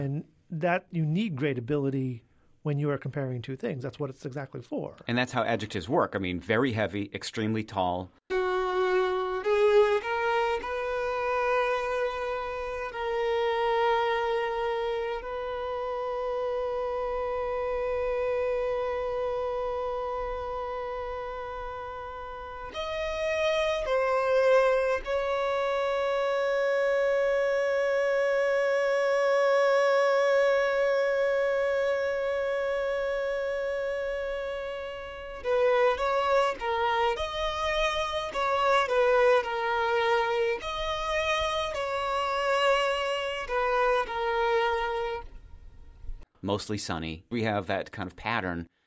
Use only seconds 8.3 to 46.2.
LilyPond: \new Staff \with { instrumentName = "violin" } { \time 4/4 \tempo 4 = 52 fis'4 gis'8 ais'8 b'2 | ais'2 b'2~ | b'1~ | b'8 dis''4 c''4 cis''4.~ |
cis''1~ | cis''2.~ cis''8 b'8 | cis''8 ais'8 dis''4 cis''8 b'8 ais'4 | dis''4 cis''4. b'8 ais'4 | }